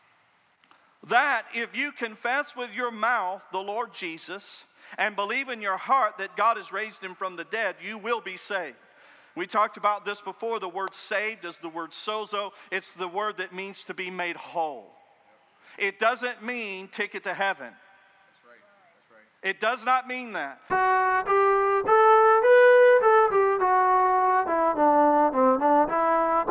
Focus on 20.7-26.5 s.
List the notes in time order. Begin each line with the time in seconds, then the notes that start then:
20.70 F#4
21.26 G4
21.86 A4
22.43 B4
23.01 A4
23.31 G4
23.60 F#4
24.47 E4
24.75 D4
25.32 C4
25.59 D4
25.88 E4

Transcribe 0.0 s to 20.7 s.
That if you confess with your mouth the Lord Jesus and believe in your heart that God has raised him from the dead, you will be saved. We talked about this before. The word saved is the word sozo, it's the word that means to be made whole. It doesn't mean ticket to heaven. It does not mean that.